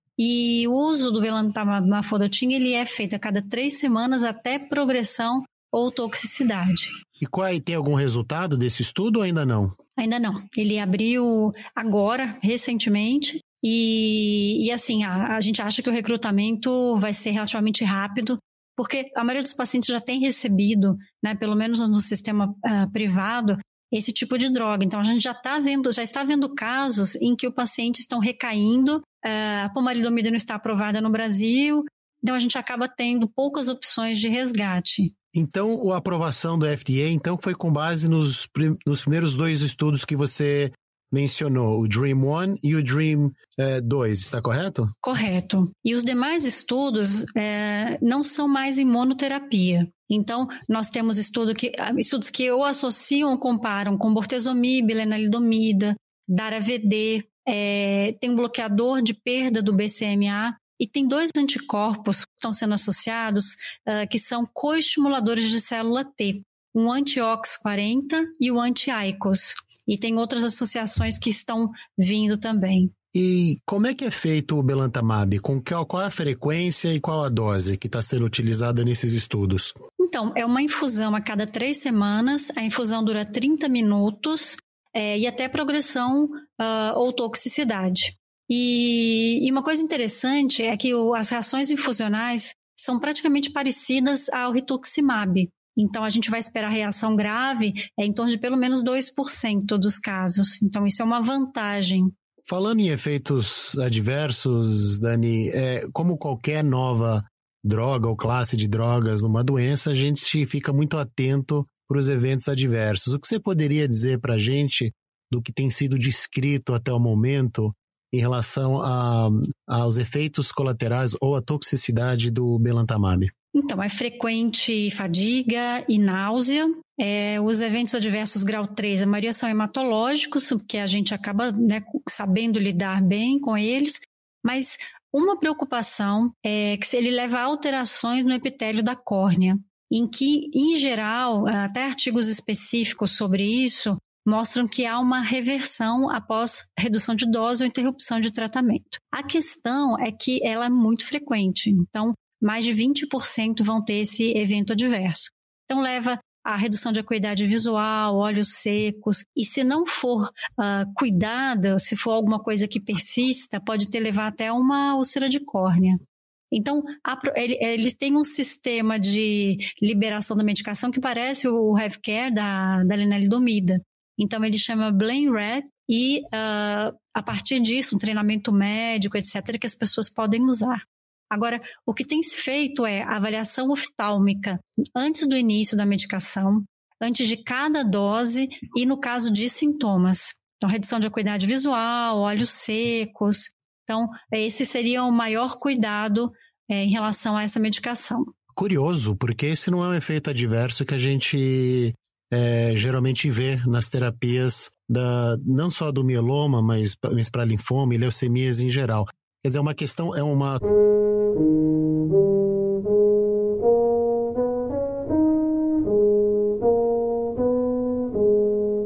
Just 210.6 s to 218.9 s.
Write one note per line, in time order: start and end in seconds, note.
210.61 211.35 G#3
211.35 212.09 D#3
212.09 212.84 G3
212.84 213.59 G#3
213.61 214.35 A#3
214.35 214.69 B3
214.69 215.07 C#4
215.09 215.84 D#4
215.85 216.60 G#3
216.61 217.36 A#3
217.36 218.11 B3
218.13 218.86 G#3